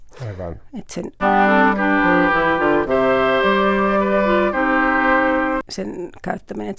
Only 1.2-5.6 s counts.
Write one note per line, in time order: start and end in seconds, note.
1.20 2.00 G3
1.20 1.45 B3
1.20 1.75 D4
1.20 1.47 G4
1.45 1.73 C4
1.45 1.75 A4
1.75 2.32 D4
1.75 2.87 G4
1.75 2.86 B4
2.02 2.30 F3
2.32 2.59 E3
2.32 2.57 E4
2.57 2.84 D3
2.57 2.85 F4
2.84 3.40 C3
2.84 4.25 G4
2.84 4.00 C5
2.84 3.41 E5
3.41 4.53 G3
3.41 4.52 D5
4.00 4.52 B4
4.25 4.52 F4
4.52 5.61 C4
4.52 5.61 D#4
4.52 5.61 G4
4.52 5.61 C5